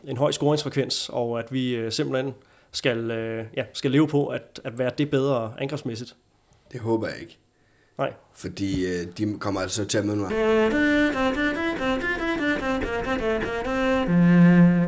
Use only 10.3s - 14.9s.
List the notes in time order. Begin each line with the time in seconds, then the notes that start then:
10.30 A3
10.71 D4
11.13 C4
11.35 D4
11.55 E4
11.79 C4
12.01 F4
12.19 E4
12.38 D4
12.59 C4
12.83 A#3
13.05 C4
13.19 A3
13.44 A#3
13.65 C4
14.07 F3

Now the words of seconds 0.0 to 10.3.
en høj scoringsfrekvens, og at vi øh, simpelthen skal, øh, ja, skal leve på at, at være det bedre angrebsmæssigt. Det håber jeg ikke. Nej. Fordi øh, de kommer altså til at med nogle